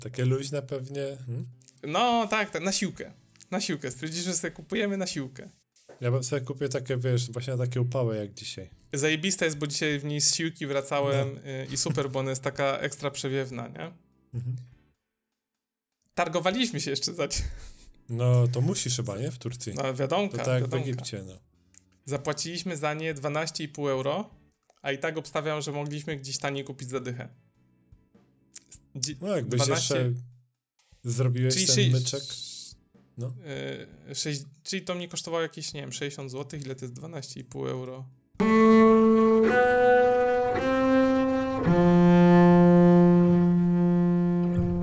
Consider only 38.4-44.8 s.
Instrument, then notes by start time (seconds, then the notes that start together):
double bass
38.40 A3
39.50 B3
40.57 C4
41.65 F3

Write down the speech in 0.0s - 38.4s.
takie luźne pewnie. Hmm? No, tak, tak, na siłkę. Na siłkę. Stwierdziliśmy, że sobie kupujemy na siłkę. Ja bym sobie kupię takie, wiesz, właśnie na takie upały jak dzisiaj. Zajebista jest, bo dzisiaj w niej z siłki wracałem y, i super, bo ona jest taka ekstra przewiewna, nie? Mhm. Targowaliśmy się jeszcze za No, to musisz chyba, nie? W Turcji. No, to wiadomka, tak jak w wiadomka. Egipcie, no. Zapłaciliśmy za nie 12,5 euro, a i tak obstawiam, że mogliśmy gdzieś taniej kupić za dychę. No, jakbyś 12 jeszcze zrobiłeś czyli ten sześć- myczek. No. Yy, czyli to mnie kosztowało jakieś, nie wiem, 60 zł, ile to jest 12,5 euro?